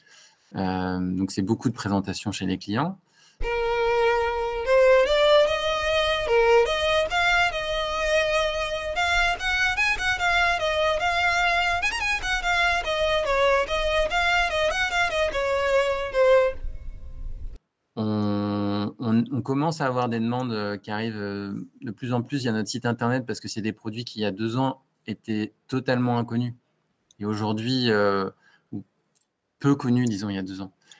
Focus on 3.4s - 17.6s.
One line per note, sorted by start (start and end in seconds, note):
3.42 4.65 A#4
4.65 5.06 C5
5.06 5.46 D5
5.46 6.27 D#5
6.27 6.65 A#4
6.65 7.06 D#5
7.10 7.51 F5
7.51 8.95 D#5
8.95 9.36 F5
9.39 9.76 F#5
9.76 9.97 G#5
9.98 10.18 F#5
10.18 10.59 F5
10.59 10.99 D#5
10.99 11.82 F5
11.82 11.91 G#5
11.91 11.99 A#5
11.99 12.20 G#5
12.22 12.42 F#5
12.42 12.83 F5
12.84 13.25 D#5
13.25 13.66 C#5
13.67 14.08 D#5
14.10 14.50 F5
14.50 14.70 D#5
14.70 14.91 F#5
14.91 15.10 F5
15.10 15.30 D#5
15.32 16.12 C#5
16.12 16.53 C5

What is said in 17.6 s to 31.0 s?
on, commence à avoir des demandes euh, qui arrivent euh, de plus en plus. Il y a notre site internet parce que c'est des produits qui, il y a deux ans, étaient totalement inconnus. Et aujourd'hui, euh, peu connus, disons, il y a deux ans.